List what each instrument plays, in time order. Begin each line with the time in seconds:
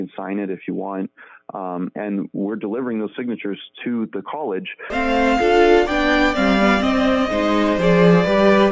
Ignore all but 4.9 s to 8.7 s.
4.90 cello A3, viola C4, violin C5 F5
5.39 cello D4, viola F4, violin A4
5.85 cello B3, viola D4, violin D5 G5
6.34 cello G3, viola C4, violin F5
6.60 viola B3
6.79 viola C4, cello C4, violin D#5
7.30 cello G#3, viola D#4, violin C5
7.77 cello F3, viola G#4, violin D5
8.24 cello G3, viola G4, violin B4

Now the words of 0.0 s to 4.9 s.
can sign it if you want. Um, and we're delivering those signatures to the college